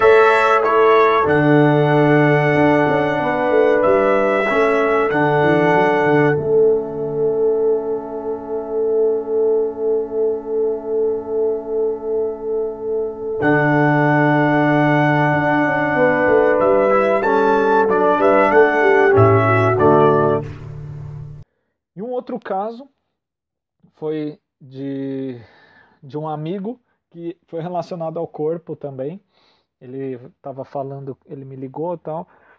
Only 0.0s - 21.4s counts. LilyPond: <<
  \new Staff \with { instrumentName = "trumpet" } { \time 4/4 \tempo 4 = 94 e''4 cis''4 fis''2~ | fis''2 e''2 | fis''2 e''2~ | e''1~ |
e''1~ | e''4 fis''2.~ | fis''2 e''4 a''4 | d''8 e''8 fis''4 e''4 d''4 | }
  \new Staff \with { instrumentName = "horn" } { \time 4/4 cis''4 a'2.~ | a'4 b'2 a'4~ | a'1~ | a'1~ |
a'1~ | a'1~ | a'4 b'2 a'4~ | a'8 b'8 a'8 g'4 fis'4. | }
  \new Staff \with { instrumentName = "trombone" } { \time 4/4 a'4 e'4 d'2~ | d'2. cis'4 | d'2 cis'2~ | cis'1~ |
cis'1~ | cis'4 d'2.~ | d'2~ d'8 e'8 cis'4 | d'2 cis'4 a4 | }
  \new Staff \with { instrumentName = "tuba" } { \time 4/4 a2 d2 | d'8 cis'8 b8 a8 g4 a4 | d8 e8 fis8 d8 a2~ | a1~ |
a1~ | a4 d2. | d'8 cis'8 b8 a8 g2 | fis8 g8 a4 a,4 d4 | }
>>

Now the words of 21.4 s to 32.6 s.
E um outro caso foi de, de um amigo que foi relacionado ao corpo também. Ele estava falando, ele me ligou e tal,